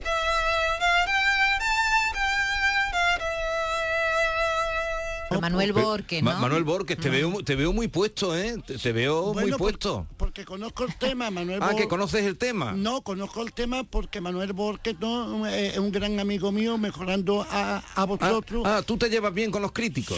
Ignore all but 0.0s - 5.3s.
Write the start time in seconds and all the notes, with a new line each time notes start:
0.05 E5
0.80 F5
1.06 G5
1.59 A5
2.14 G5
2.92 F5
3.19 E5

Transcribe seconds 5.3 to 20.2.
Por Manuel Porque- Borque, Ma- Manuel Borges, te veo, te veo muy puesto, ¿eh? Te, te veo muy por- puesto. Porque conozco el tema, Manuel Ah, Bor- que conoces el tema. No, conozco el tema porque Manuel Borges ¿no? Eh, es un gran amigo mío, mejorando a, a vosotros. Ah, tú te llevas bien con los críticos.